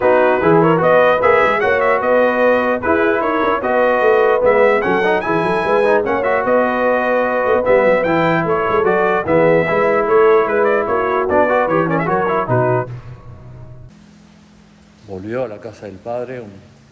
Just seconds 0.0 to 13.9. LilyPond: <<
  \new Staff \with { instrumentName = "trumpet" } { \time 4/4 \tempo 4 = 149 b'4. cis''8 dis''4 e''4 | fis''8 e''8 dis''2 b'4 | cis''4 dis''2 e''4 | fis''4 gis''2 fis''8 e''8 |
dis''2. e''4 | g''4 cis''4 d''4 e''4~ | e''4 cis''4 b'8 d''8 cis''4 | d''4 cis''8 d''16 e''16 cis''4 b'4 | }
  \new Staff \with { instrumentName = "horn" } { \time 4/4 fis'4 gis'8 ais'8 b'2 | cis''4 b'2 gis'4 | ais'4 b'2. | a'4 gis'8 a'8 b'4 cis''4 |
b'1~ | b'4 a'2 gis'4 | b'4 a'4 b'4 fis'4~ | fis'8 b'4 ais'16 gis'16 ais'4 fis'4 | }
  \new Staff \with { instrumentName = "trombone" } { \time 4/4 dis'4 e'4 fis'4 gis'4 | fis'2. e'4~ | e'4 fis'2 b4 | cis'8 dis'8 e'4. dis'8 cis'8 fis'8~ |
fis'2. b4 | e'2 fis'4 b4 | e'1 | d'8 fis'8 g'8 cis'8 fis'8 e'8 dis'4 | }
  \new Staff \with { instrumentName = "tuba" } { \time 4/4 b4 e4 b4 ais8 gis8 | ais4 b2 e'4 | dis'8 cis'8 b4 a4 gis4 | fis4 e8 fis8 gis4 ais4 |
b2~ b8 a16 b16 g8 fis8 | e4 a8 gis8 fis4 e4 | gis4 a4 gis4 ais4 | b4 e4 fis4 b,4 | }
>>